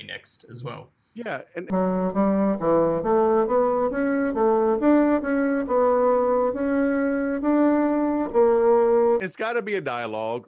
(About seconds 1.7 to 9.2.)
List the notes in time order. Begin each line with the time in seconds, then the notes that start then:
1.70 F#3
2.13 G3
2.59 E3
3.02 A3
3.46 B3
3.90 C#4
4.34 A3
4.80 D4
5.21 C#4
5.67 B3
6.53 C#4
7.41 D4
8.33 A#3